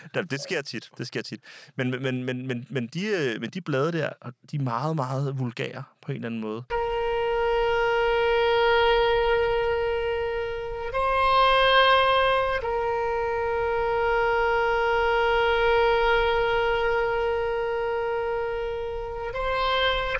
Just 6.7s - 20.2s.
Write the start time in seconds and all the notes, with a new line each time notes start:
6.70 A#4
10.92 C5
12.62 A#4
19.33 C5